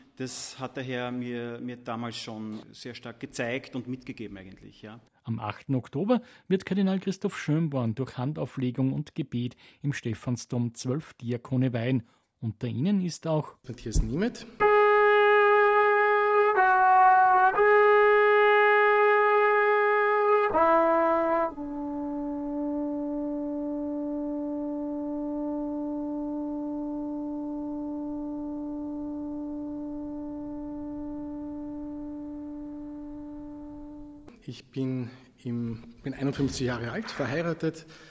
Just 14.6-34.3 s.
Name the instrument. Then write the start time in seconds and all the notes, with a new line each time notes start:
trombone
14.60 G#4
16.55 F#4
17.55 G#4
20.53 E4
21.49 D4